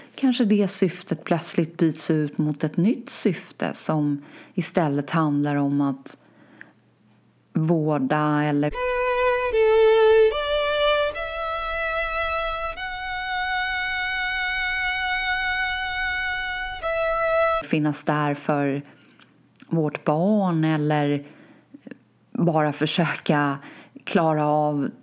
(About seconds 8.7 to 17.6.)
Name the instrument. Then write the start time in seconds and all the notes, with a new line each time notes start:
violin
8.73 B4
9.51 A4
10.31 D5
11.14 E5
12.75 F#5
16.82 E5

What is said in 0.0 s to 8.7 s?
kanske det syftet plötsligt byts ut mot ett nytt syfte som istället handlar om att vårda eller